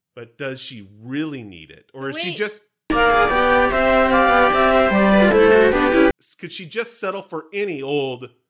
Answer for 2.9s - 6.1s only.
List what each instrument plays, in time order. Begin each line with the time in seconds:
2.90 cello A#3 A#4, viola D5, clarinet F5
3.10 cello G#4
3.28 cello B3 G4, clarinet G5
3.70 cello C4, viola C5, clarinet E5
4.10 viola D5, clarinet F5
4.29 cello B3
4.52 cello C4, clarinet E5
4.73 viola C5
4.90 cello G3, clarinet D5
5.13 viola B4
5.21 cello F4
5.28 cello A3 E4, viola A4, clarinet C5
5.53 cello F#4
5.72 cello B3 G4, viola D4, clarinet B4
5.92 cello C#4, viola E4